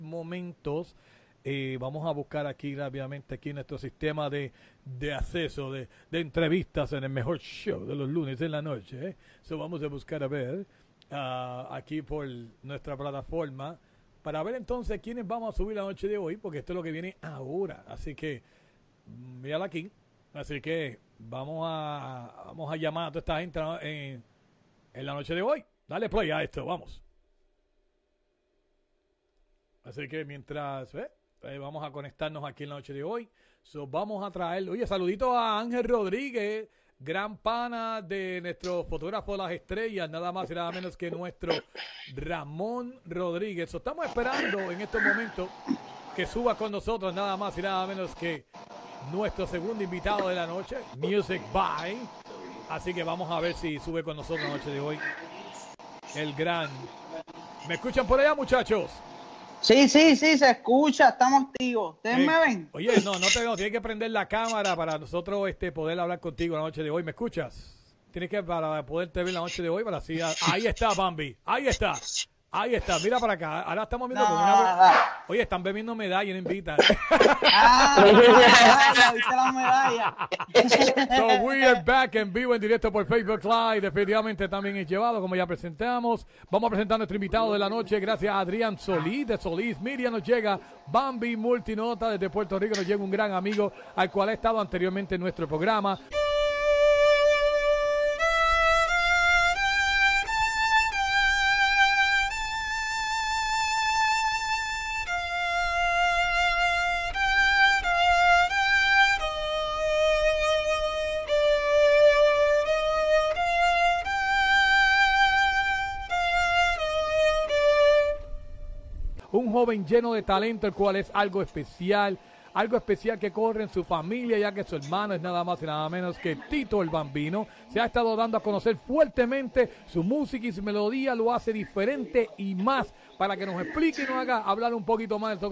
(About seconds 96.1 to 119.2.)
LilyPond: \new Staff \with { instrumentName = "violin" } { \time 4/4 \tempo 4 = 87 d''2. e''4 | f''4 g''4 a''4 g''4~ | g''4 a''2.~ | a''4 f''2. |
g''4 f''4 g''4 dis''4~ | dis''2 d''2 | dis''4 f''4 g''2~ | g''4 f''4 dis''4 d''4 | }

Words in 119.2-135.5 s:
Un joven lleno de talento, el cual es algo especial. Algo especial que corre en su familia, ya que su hermano es nada más y nada menos que Tito el Bambino. Se ha estado dando a conocer fuertemente su música y su melodía, lo hace diferente y más para que nos explique y nos haga hablar un poquito más de lo